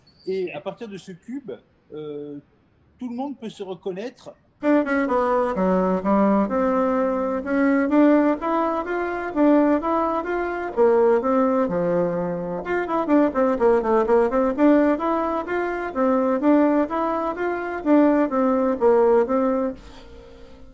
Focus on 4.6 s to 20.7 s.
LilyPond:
\new Staff \with { instrumentName = "bassoon" } { \time 4/4 \tempo 4 = 127 d'8 cis'8 b4 fis4 g4 | c'2 cis'4 d'4 | e'4 f'4 d'4 e'4 | f'4 ais4 c'4 f4~ |
f4 f'8 e'8 d'8 c'8 ais8 a8 | ais8 c'8 d'4 e'4 f'4 | c'4 d'4 e'4 f'4 | d'4 c'4 ais4 c'4 | }